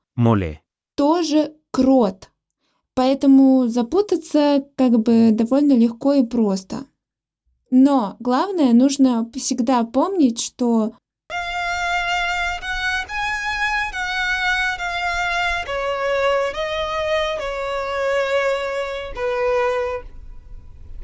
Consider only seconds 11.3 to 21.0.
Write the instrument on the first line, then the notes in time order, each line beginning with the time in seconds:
violin
11.30 F5
12.61 F#5
13.08 G#5
13.92 F#5
14.78 F5
15.66 C#5
16.53 D#5
17.39 C#5
19.15 B4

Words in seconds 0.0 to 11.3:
mole, тоже крот. Поэтому запутаться как бы довольно легко и просто. Но главное, нужно всегда помнить, что,